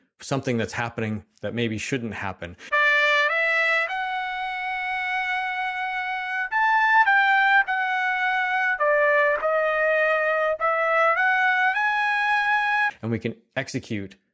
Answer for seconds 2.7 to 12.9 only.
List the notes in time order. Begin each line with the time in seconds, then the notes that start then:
2.71 D5
3.29 E5
3.88 F#5
6.50 A5
7.05 G5
7.66 F#5
8.78 D5
9.41 D#5
10.59 E5
11.16 F#5
11.74 G#5